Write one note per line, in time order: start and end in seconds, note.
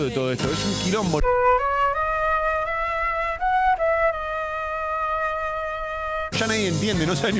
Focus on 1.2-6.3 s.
1.22 1.58 B4
1.58 1.94 C#5
1.94 2.65 D#5
2.65 3.38 E5
3.39 3.75 F#5
3.77 4.12 E5
4.12 6.31 D#5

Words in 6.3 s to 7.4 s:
Ya nadie entiende. No sabe ni